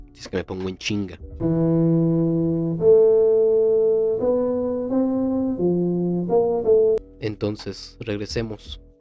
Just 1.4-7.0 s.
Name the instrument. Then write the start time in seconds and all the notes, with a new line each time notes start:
tuba
1.40 E3
2.79 A3
4.20 B3
4.89 C4
5.58 F3
6.29 A#3
6.64 A3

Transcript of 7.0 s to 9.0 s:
Entonces, regresemos.